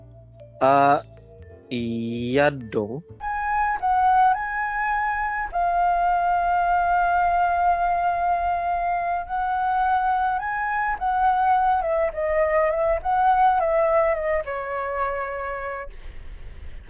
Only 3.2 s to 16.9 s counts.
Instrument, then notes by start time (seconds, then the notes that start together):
flute
3.20 G#5
3.80 F#5
4.33 G#5
5.52 F5
9.26 F#5
10.38 G#5
10.98 F#5
11.82 E5
12.13 D#5
12.70 E5
13.02 F#5
13.60 E5
14.14 D#5
14.45 C#5